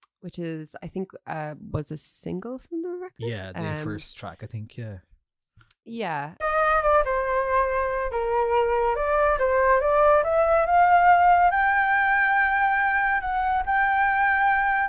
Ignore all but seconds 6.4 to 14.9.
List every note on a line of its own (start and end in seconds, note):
6.40 6.82 D#5
6.82 7.03 D5
7.05 8.11 C5
8.11 8.95 A#4
8.95 9.38 D5
9.38 9.80 C5
9.80 10.23 D5
10.23 10.66 E5
10.66 11.50 F5
11.50 13.20 G5
13.20 13.63 F#5
13.66 14.89 G5